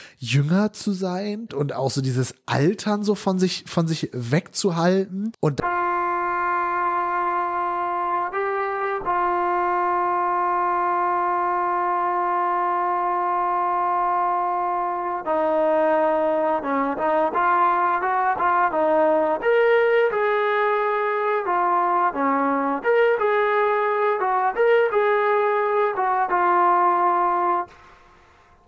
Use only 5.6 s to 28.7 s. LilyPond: \new Staff \with { instrumentName = "trombone" } { \time 4/4 \tempo 4 = 87 f'1 | g'4 f'2.~ | f'1~ | f'2 dis'2 |
cis'8 dis'8 f'4 fis'8 f'8 dis'4 | ais'4 gis'2 f'4 | cis'4 ais'8 gis'4. fis'8 ais'8 | gis'4. fis'8 f'2 | }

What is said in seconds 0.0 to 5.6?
jünger zu sein und auch so dieses Altern so von sich, von sich wegzuhalten und